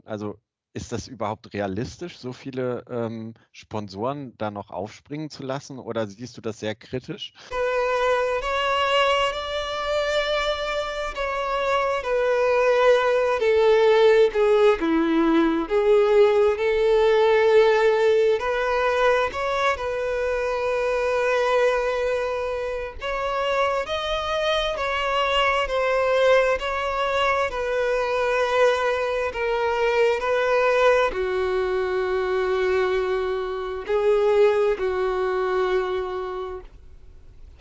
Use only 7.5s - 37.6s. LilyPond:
\new Staff \with { instrumentName = "violin" } { \time 4/4 \tempo 4 = 66 b'4 cis''4 d''2 | cis''4 b'4. a'4 gis'8 | e'4 gis'4 a'2 | b'4 cis''8 b'2~ b'8~ |
b'4 cis''4 dis''4 cis''4 | c''4 cis''4 b'2 | ais'4 b'4 fis'2~ | fis'4 gis'4 fis'2 | }